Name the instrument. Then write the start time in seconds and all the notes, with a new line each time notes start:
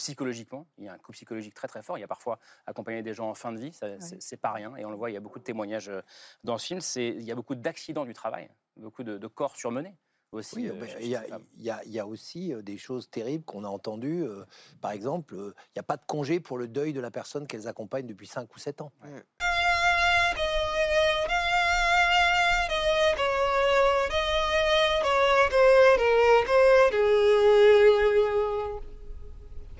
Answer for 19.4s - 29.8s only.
violin
19.40 F5
20.36 D#5
21.28 F5
22.69 D#5
23.17 C#5
24.10 D#5
25.02 C#5
25.51 C5
25.97 A#4
26.46 C5
26.90 G#4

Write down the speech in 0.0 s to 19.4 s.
psychologiquement. Il y a un coup psychologique très très fort. Il y a parfois accompagner des gens en fin de vie, c'est- pas rien. Et on le voit, il y a beaucoup de témoignages euh, dans ce film. Il y a beaucoup d'accidents du travail, beaucoup de, de corps surmenés aussi. Oui, euh, ben, chez il y, a- ces femmes. il y a- il y a aussi euh, des choses terribles qu'on a entendues. euh, par exemple, euh, il n'y a pas de congé pour le deuil de la personne qu'elles accompagnent depuis 5 ou 7 ans. Ouais.